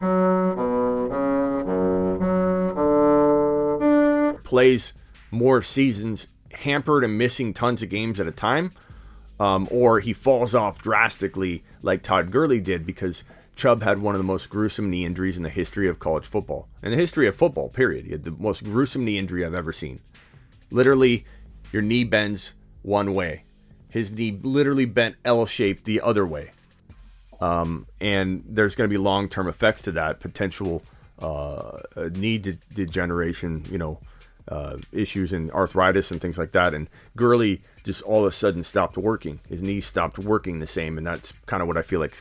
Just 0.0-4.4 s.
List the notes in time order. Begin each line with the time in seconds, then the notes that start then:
0.01 F#3
0.55 B2
1.09 C#3
1.65 F#2
2.19 F#3
2.74 D3
3.78 D4